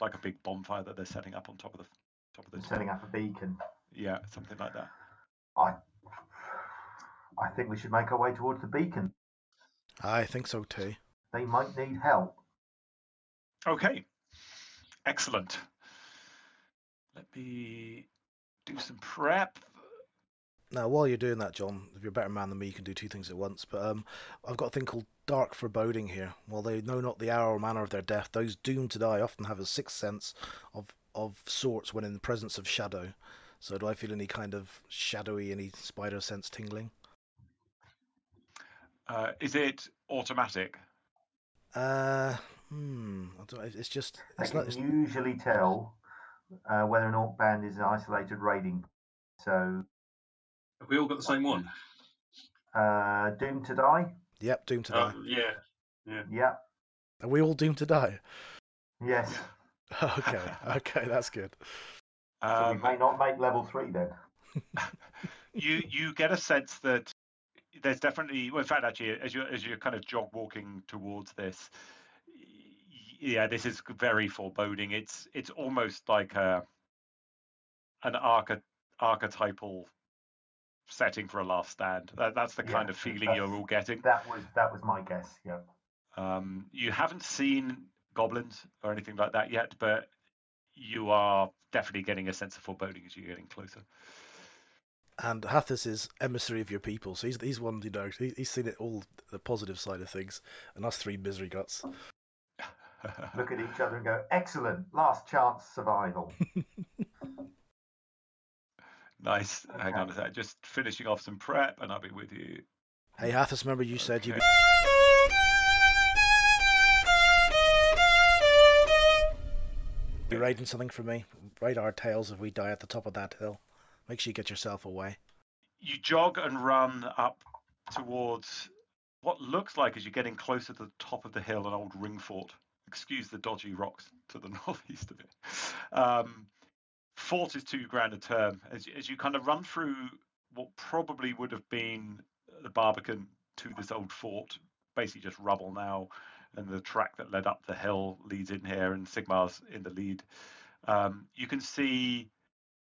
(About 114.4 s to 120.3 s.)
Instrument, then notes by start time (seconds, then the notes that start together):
violin
114.40 F5
114.84 C#5
115.30 G5
116.15 G#5
116.59 G5
117.05 F5
117.51 D#5
117.96 F5
118.40 D5
118.87 D#5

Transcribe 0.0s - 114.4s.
like a big bonfire that they're setting up on top of the top of the setting up a beacon. yeah, something like that. I, I think we should make our way towards the beacon. I think so too. They might need help. Okay, excellent. Let me do some prep. Now, while you're doing that, John, if you're a better man than me, you can do two things at once. But um, I've got a thing called dark foreboding here. While they know not the hour or manner of their death, those doomed to die often have a sixth sense of of sorts when in the presence of shadow. So, do I feel any kind of shadowy, any spider sense tingling? Uh, is it automatic? Uh, hmm. I don't, it's just They it's not. can It's, usually tell uh, whether an orc band is an isolated raiding. So, Have we all got the same one? uh, doomed to die. yep, doomed to die. Oh, yeah. Yeah. Are we all doomed to die? Yes. Okay, okay, that's good. So Um, we may not make level three then. you you get a sense that there's definitely well in fact actually as you as you're kind of jog walking towards this yeah this is very foreboding it's it's almost like a an arche- archetypal setting for a last stand that, that's the kind Yeah, of feeling you're all getting That was that was my guess. Yeah. um, you haven't seen goblins or anything like that yet but you are definitely getting a sense of foreboding as you're getting closer And Hathis is emissary of your people, so he's he's one you know he, he's seen it all the positive side of things, and us three misery guts. Look at each other and go, excellent, last chance survival. Nice. Hang on a sec. Just finishing off some prep, and I'll be with you. Hey Hathis, remember you said you'd be